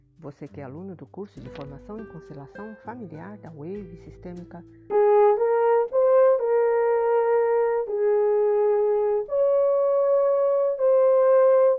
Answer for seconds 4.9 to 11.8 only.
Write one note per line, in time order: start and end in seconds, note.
4.90 5.37 G#4
5.37 5.87 A#4
5.91 6.39 C5
6.39 7.87 A#4
7.87 9.25 G#4
9.28 10.78 C#5
10.78 11.78 C5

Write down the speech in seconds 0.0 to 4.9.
você que é aluno do curso de Formação em Constelação Familiar da Wave Sistêmica,